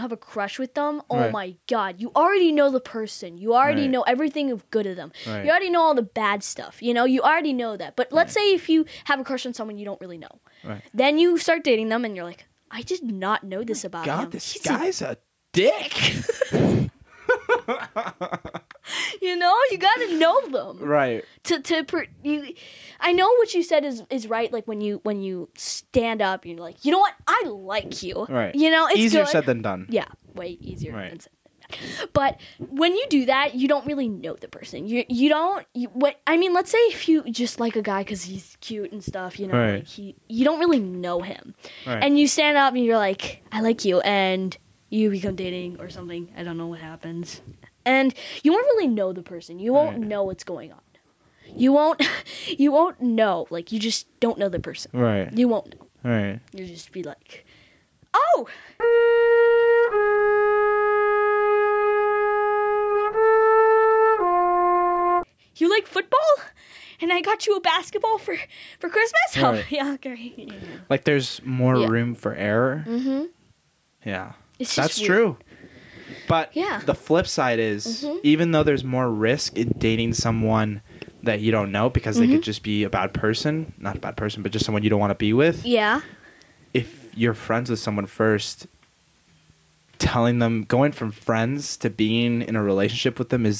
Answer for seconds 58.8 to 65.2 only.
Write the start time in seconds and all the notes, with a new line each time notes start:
58.80 A#4
59.91 G#4
63.12 A4
64.19 F4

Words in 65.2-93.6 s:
you like football and i got you a basketball for for christmas oh Right. yeah okay yeah. Like there's more Yeah. room for error. mm-hmm Yeah. it's That's true. But Yeah. the flip side is Mhm. even though there's more risk in dating someone that you don't know because they Mhm. could just be a bad person, not a bad person, but just someone you don't want to be with. yeah If you're friends with someone first, telling them going from friends to being in a relationship with them is